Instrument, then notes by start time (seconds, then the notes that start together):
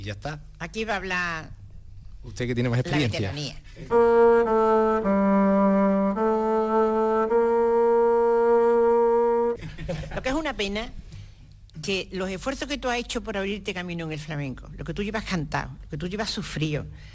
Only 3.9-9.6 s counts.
bassoon
3.90 A#3
4.44 A3
5.03 G3
6.14 A3
7.28 A#3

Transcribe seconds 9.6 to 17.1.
lo que es una pena que los esfuerzos que tú has hecho por abrirte camino en el flamenco, lo que tú llevas cantado, lo que tú llevas sufrido,